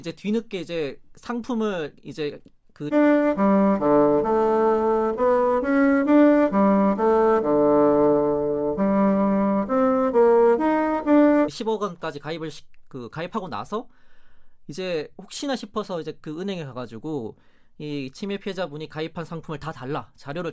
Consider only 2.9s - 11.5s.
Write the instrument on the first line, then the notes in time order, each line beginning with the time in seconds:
bassoon
2.90 D4
3.36 G3
3.79 D3
4.22 A3
5.17 B3
5.61 C#4
6.05 D4
6.51 G3
6.96 A3
7.42 D3
8.76 G3
9.67 C4
10.12 A#3
10.57 D#4
11.05 D4